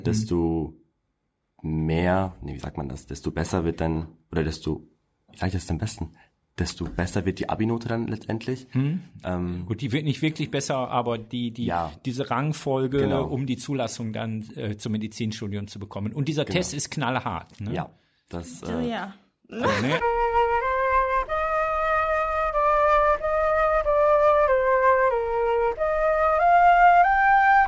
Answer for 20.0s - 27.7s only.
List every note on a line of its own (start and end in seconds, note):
20.00 20.61 A#4
20.61 21.24 C5
21.27 22.52 D#5
22.52 23.16 D5
23.19 23.83 D#5
23.84 24.47 D5
24.47 25.09 C5
25.09 25.73 A#4
25.77 26.39 D#5
26.39 27.03 F5
27.03 27.67 G5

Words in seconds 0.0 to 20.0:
desto mehr, nee, wie sagt man das, desto besser wird dann, oder desto, wie sage ich das am besten? Desto besser wird die Abi-Note dann letztendlich. Mhm. Ähm, Gut, die wird nicht wirklich besser, aber die, die, ja, diese Rangfolge, genau. um die Zulassung dann äh, zum Medizinstudium zu bekommen. Und dieser genau. Test ist knallhart. Ne? Ja, das. Äh, oh, ja. Also, ne?